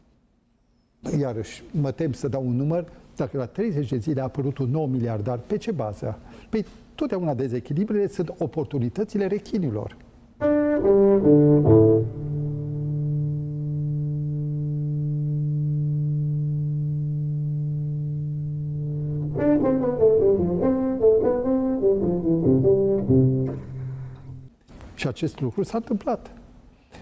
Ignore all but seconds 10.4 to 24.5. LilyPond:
\new Staff \with { instrumentName = "tuba" } { \time 4/4 \tempo 4 = 147 d'4 g4 d4 a,4 | d1~ | d1~ | d1~ |
d1~ | d2 d'8 c'8 b8 a8 | g8 f8 c'4 a8 b8 c'4 | g8 f8 e8 c8 g4 c4 | }